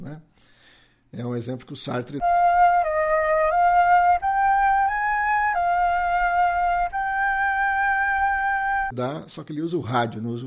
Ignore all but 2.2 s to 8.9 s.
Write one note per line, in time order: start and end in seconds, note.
2.20 2.83 F5
2.83 3.51 D#5
3.51 4.18 F5
4.21 4.88 G5
4.88 5.54 G#5
5.54 6.89 F5
6.91 8.90 G5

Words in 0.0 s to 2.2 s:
Né? É um exemplo que o Sartre